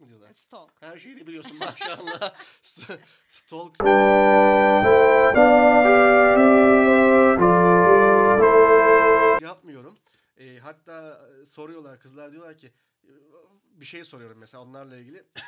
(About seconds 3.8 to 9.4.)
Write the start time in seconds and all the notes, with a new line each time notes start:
3.80 G3 D4 B4 G5
4.82 A3 E4 C5
5.33 B3 D4 D5 F5
5.84 G4
6.34 C4 E5
6.85 C5
7.37 F3 F4 A4 D5
7.84 G3
8.37 A3 E4 C5